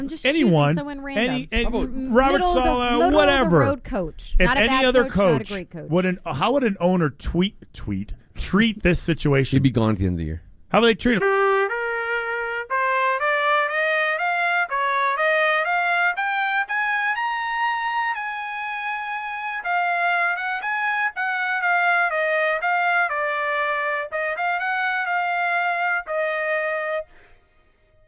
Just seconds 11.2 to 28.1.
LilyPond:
\new Staff \with { instrumentName = "trumpet" } { \time 4/4 \tempo 4 = 121 g'4 ais'2 c''4 | d''4 dis''4 f''4 cis''4 | dis''4 f''4 g''4 gis''4 | ais''2 gis''2~ |
gis''4 f''4. fis''8 gis''4 | fis''4 f''4 dis''4 f''4 | d''2 dis''8 f''8 fis''4 | f''2 dis''2 | }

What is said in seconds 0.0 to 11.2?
I'm just anyone, choosing someone random. any, any- about- Robert Middle the- Saleh, of the whatever. road coach. If Not a any bad other coach, not a coach, great coach. would an how would an owner tweet tweet treat this situation? He'd be gone at the end of the year. How would they treat it?